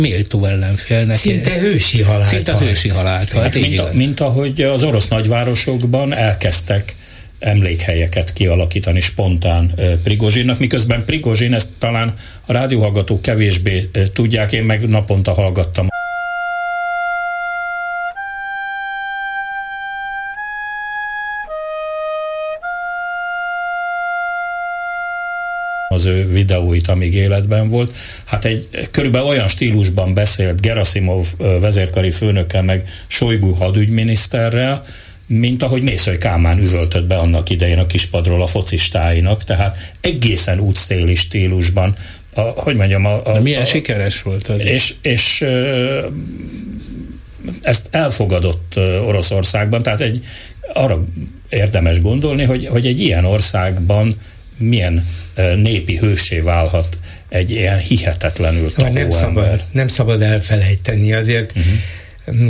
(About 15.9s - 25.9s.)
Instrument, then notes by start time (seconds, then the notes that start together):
clarinet
15.90 F5
18.14 G5
20.35 G#5
21.46 D#5
22.61 F5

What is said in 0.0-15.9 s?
méltó ellenfélnek. Szinte hősi halált. Szinte hősi halált. Hát, mint, a, mint ahogy az orosz nagyvárosokban elkezdtek emlékhelyeket kialakítani spontán Prigozsinnak, miközben Prigozsin, ezt talán a rádióhallgatók kevésbé tudják, én meg naponta hallgattam